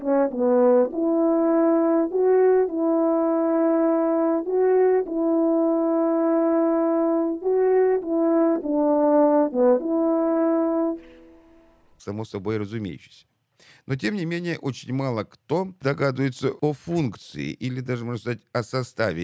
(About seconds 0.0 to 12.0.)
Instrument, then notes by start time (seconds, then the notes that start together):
horn
0.00 C#4
0.31 B3
0.92 E4
2.10 F#4
2.68 E4
4.45 F#4
5.05 E4
7.41 F#4
8.01 E4
8.62 D4
9.52 B3
9.79 E4